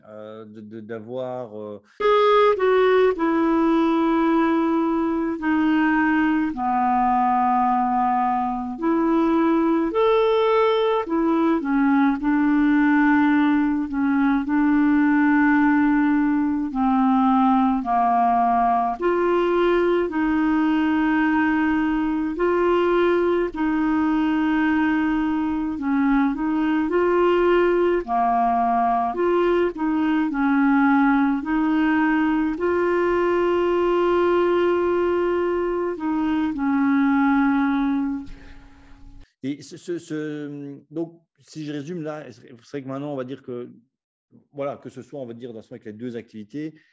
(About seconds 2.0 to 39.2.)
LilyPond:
\new Staff \with { instrumentName = "clarinet" } { \time 4/4 \tempo 4 = 53 gis'8 fis'8 e'2 dis'4 | b2 e'4 a'4 | e'8 cis'8 d'4. cis'8 d'4~ | d'4 c'4 ais4 f'4 |
dis'2 f'4 dis'4~ | dis'4 cis'8 dis'8 f'4 ais4 | f'8 dis'8 cis'4 dis'4 f'4~ | f'2 dis'8 cis'4. | }